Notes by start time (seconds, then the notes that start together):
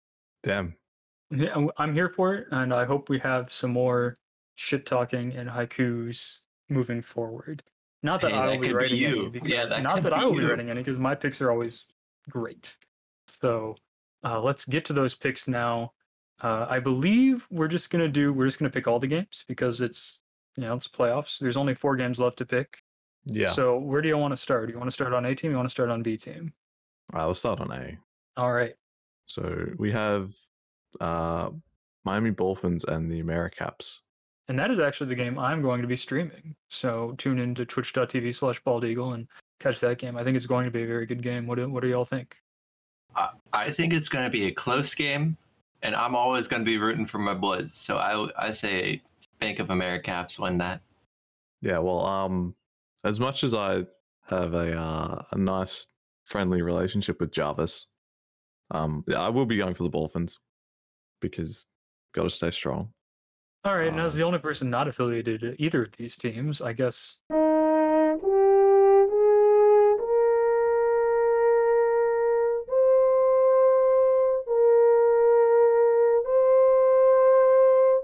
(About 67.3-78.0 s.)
67.30 D#4
68.22 G4
69.08 G#4
69.99 A#4
72.68 C5
74.46 A#4
76.24 C5